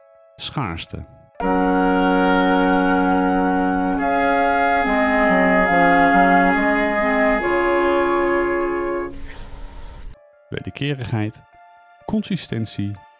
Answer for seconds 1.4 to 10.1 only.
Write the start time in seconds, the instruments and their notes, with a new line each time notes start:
1.40 bassoon F#3, clarinet C#4, oboe A#4, flute F#5
3.97 bassoon C#4, oboe G#4, flute F5
4.81 bassoon G#3, clarinet C4, flute D#5
5.28 bassoon F#3
5.66 bassoon F3, clarinet C#4, flute F5
6.12 bassoon F#3
6.54 bassoon G#3, flute D#5
6.99 clarinet C4
7.40 bassoon C#3, clarinet F4, flute C#5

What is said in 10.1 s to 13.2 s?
wederkerigheid, consistentie,